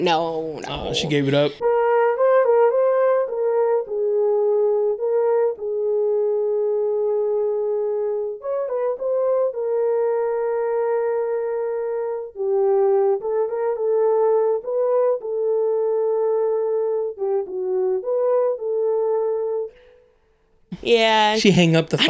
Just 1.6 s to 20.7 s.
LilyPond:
\new Staff \with { instrumentName = "horn" } { \time 4/4 \tempo 4 = 106 ais'4 c''8 ais'8 c''4 ais'4 | gis'2 ais'4 gis'4~ | gis'1 | cis''8 b'8 c''4 ais'2~ |
ais'2. g'4~ | g'8 a'8 ais'8 a'4. b'4 | a'2.~ a'8 g'8 | fis'4 b'4 a'2 | }